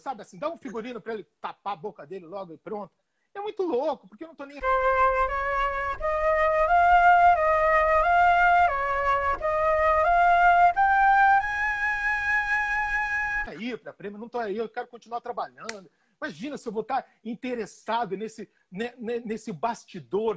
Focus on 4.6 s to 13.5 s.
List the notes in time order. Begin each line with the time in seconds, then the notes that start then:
4.62 C5
5.28 C#5
5.99 D#5
6.67 F5
7.35 D#5
8.02 F5
8.67 C#5
9.40 D#5
10.04 F5
10.75 G5
11.40 G#5